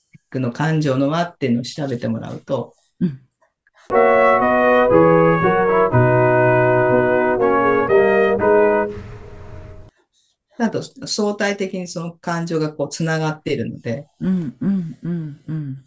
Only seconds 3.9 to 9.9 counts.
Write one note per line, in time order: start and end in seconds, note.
3.90 4.39 A#3
3.90 4.90 F#4
3.90 4.38 C#5
3.90 4.40 E5
4.38 4.89 B3
4.38 5.38 B4
4.38 4.90 D#5
4.90 5.40 E3
4.90 5.39 G#4
4.90 5.91 C#5
5.41 5.91 F#3
5.41 5.67 F#4
5.41 5.92 A#4
5.68 5.91 E4
5.91 6.90 B2
5.91 7.39 D#4
5.91 7.61 F#4
5.91 7.39 B4
6.90 7.37 B3
7.37 7.87 A#3
7.37 7.89 C#4
7.37 7.88 C#5
7.61 7.86 G#4
7.87 8.38 G3
7.87 8.38 A#3
7.87 8.36 A#4
7.87 8.37 D#5
8.37 8.88 G#3
8.37 8.88 D#4
8.37 8.87 G#4
8.37 8.89 B4